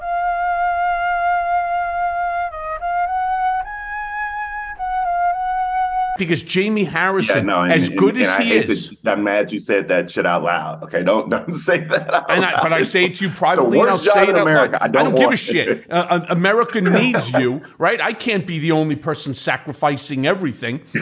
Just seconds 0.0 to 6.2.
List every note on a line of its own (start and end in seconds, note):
0.00 2.50 F5
2.50 2.78 D#5
2.80 3.06 F5
3.06 3.62 F#5
3.64 4.76 G#5
4.76 5.04 F#5
5.04 5.32 F5
5.32 6.16 F#5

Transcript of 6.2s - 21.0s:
Because Jamie Harrison, yeah, no, and, as good and, as and he is, I'm mad you said that shit out loud. Okay, don't don't say that. Out and I, but I say it to you privately. It's the worst I'll job in America. I don't, I don't give a shit. Uh, uh, America needs you, right? I can't be the only person sacrificing everything,